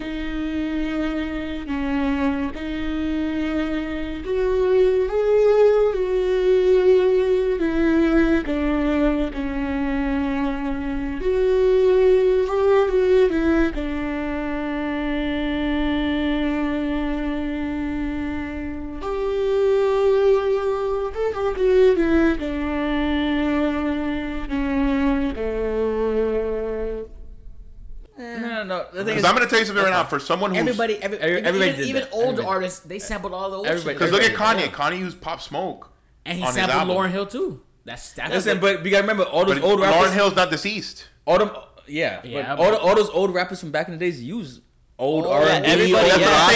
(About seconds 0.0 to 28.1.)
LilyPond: \new Staff \with { instrumentName = "viola" } { \time 4/4 \tempo 4 = 71 dis'2 cis'4 dis'4~ | dis'4 fis'4 gis'4 fis'4~ | fis'4 e'4 d'4 cis'4~ | cis'4~ cis'16 fis'4. g'8 fis'8 e'16~ |
e'16 d'2.~ d'8.~ | d'2~ d'8 g'4.~ | g'4 a'16 g'16 fis'8 e'8 d'4.~ | d'4 cis'4 a2 | }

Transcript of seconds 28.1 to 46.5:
Eh. No, no, no. Because I'm gonna tell you something right now. For someone who's Everybody, every, Every- even, everybody even, did even that. old Everybody. artists, they sampled all the old Everybody- shit. because look at Kanye. Everybody, Kanye used Pop Smoke. and he on his sampled album. Lauryn Hill too. That's that's listen, but you gotta remember all those But old rappers. Lauryn Hill's not deceased. all them, yeah, Yeah, but all, but- all those old rappers from back in the days use old Oh, R and B. everybody- That's yeah, what I'm.